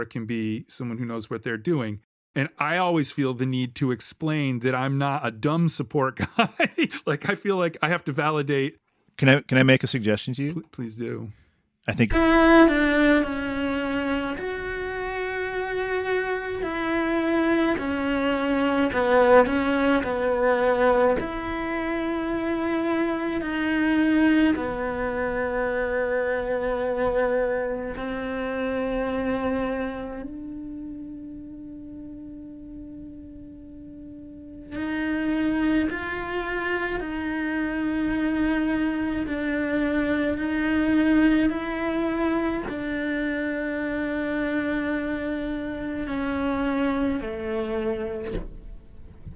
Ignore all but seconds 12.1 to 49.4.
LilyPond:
\new Staff \with { instrumentName = "cello" } { \time 4/4 \tempo 4 = 53 e'8 d'8 cis'4 fis'2 | e'4 cis'4 b8 cis'8 b4 | e'2 dis'4 b4~ | b2 c'2 |
d'1 | dis'4 f'4 dis'2 | d'4 dis'4 e'4 d'4~ | d'2 cis'4 a4 | }